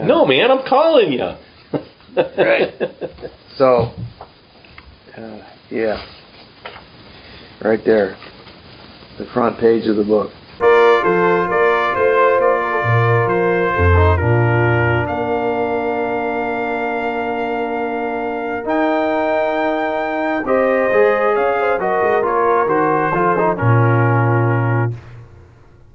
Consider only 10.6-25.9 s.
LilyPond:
<<
  \new Staff \with { instrumentName = "trumpet" } { \time 4/4 \tempo 4 = 134 d''4 c''4 d''4 c''4 | d''2 c''2 | ais'2 f''2~ | f''1~ |
f''2 g''2~ | g''2 dis''2 | f''4 dis''4 cis''4 c''4~ | c''4 ais'2. | }
  \new Staff \with { instrumentName = "horn" } { \time 4/4 ais'4 a'4 ais'4 c''4~ | c''8 ais'16 a'16 ais'2 a'4 | f'2 ais'2~ | ais'1~ |
ais'1~ | ais'2 c''2 | cis''8 c''8 ais'2. | a'4 f'2. | }
  \new Staff \with { instrumentName = "trombone" } { \time 4/4 f'1~ | f'2.~ f'8 dis'8 | d'1~ | d'1~ |
d'2 dis'2~ | dis'2 g'4 gis'4~ | gis'4 fis'4 f'4 fis'4 | f'8 dis'8 cis'2. | }
  \new Staff \with { instrumentName = "tuba" } { \time 4/4 ais4 f4 ais4 a4 | ais4 ais,4 f4 f,4 | ais,2 ais2~ | ais1~ |
ais2 dis'2~ | dis'2 c'4 gis4 | cis'4 fis8 gis8 ais4 dis4 | f4 ais,2. | }
>>